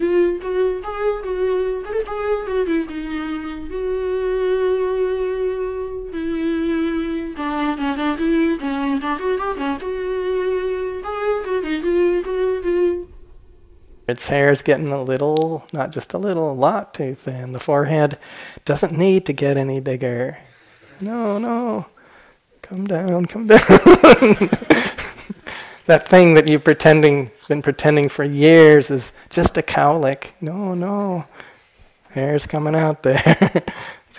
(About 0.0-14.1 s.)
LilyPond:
\new Staff \with { instrumentName = "viola" } { \time 4/4 \tempo 4 = 147 f'4 fis'4 gis'4 fis'4~ | fis'8 gis'16 a'16 gis'4 fis'8 e'8 dis'4~ | dis'4 fis'2.~ | fis'2. e'4~ |
e'2 d'4 cis'8 d'8 | e'4 cis'4 d'8 fis'8 g'8 cis'8 | fis'2. gis'4 | fis'8 dis'8 f'4 fis'4 f'4 | }